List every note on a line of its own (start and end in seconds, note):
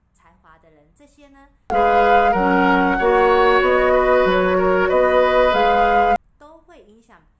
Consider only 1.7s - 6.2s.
1.70 2.34 G#3
1.70 2.34 G#4
1.70 2.31 B4
1.70 2.33 F5
2.31 2.98 F#3
2.31 2.95 A#4
2.31 3.60 F#5
2.37 2.99 C#4
2.98 3.61 A#3
2.98 5.51 F#4
2.98 3.93 C#5
3.61 4.25 B3
3.61 4.28 D#5
3.93 4.57 B4
4.25 4.89 F#3
4.25 4.90 C#5
4.58 4.88 A#4
4.88 5.53 B3
4.88 6.16 B4
4.88 5.53 D#5
5.51 6.16 G#3
5.51 6.15 G#4
5.51 6.16 F5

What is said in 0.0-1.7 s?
才华的人，这些呢